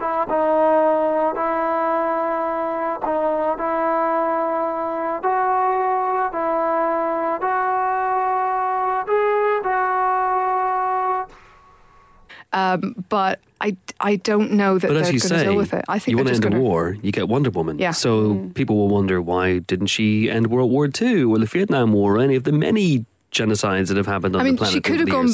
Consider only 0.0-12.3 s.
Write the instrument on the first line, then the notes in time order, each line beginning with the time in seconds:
trombone
0.00 E4
0.29 D#4
1.35 E4
3.05 D#4
3.58 E4
5.22 F#4
6.32 E4
7.41 F#4
9.07 G#4
9.63 F#4